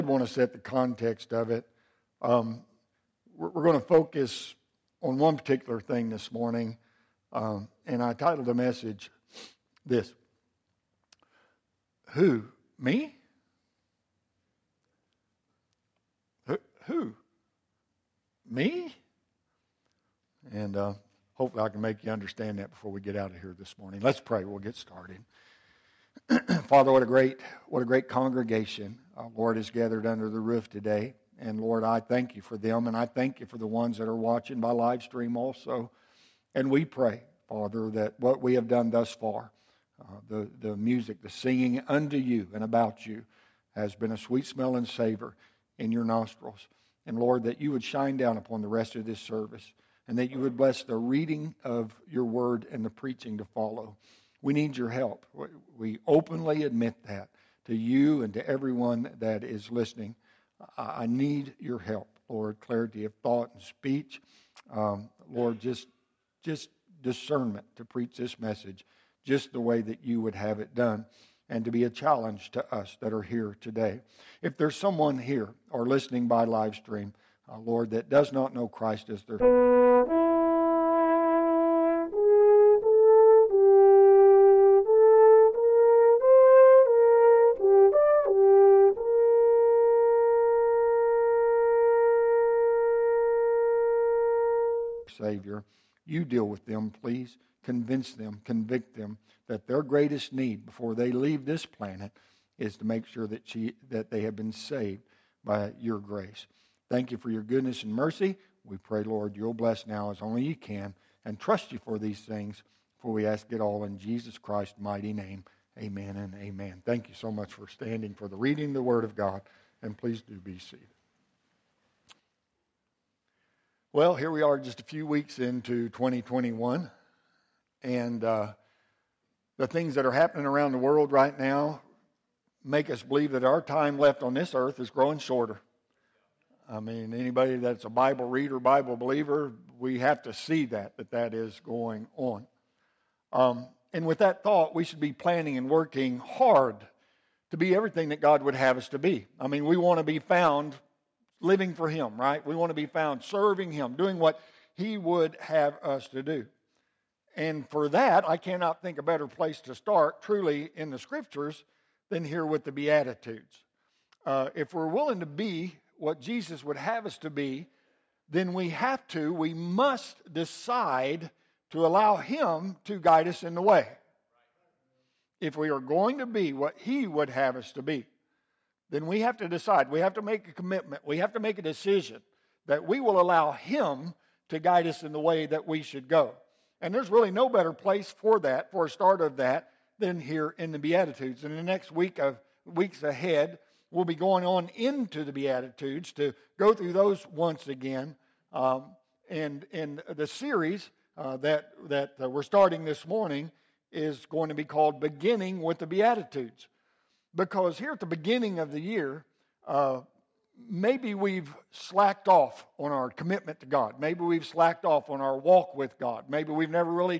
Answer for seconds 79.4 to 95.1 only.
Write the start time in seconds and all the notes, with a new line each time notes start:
79.40 B3
80.06 E4
82.12 G#4
82.82 A4
83.49 G4
84.85 A4
85.54 A#4
86.20 C5
86.86 A#4
87.58 G4
87.92 D5
88.26 G4
88.96 A#4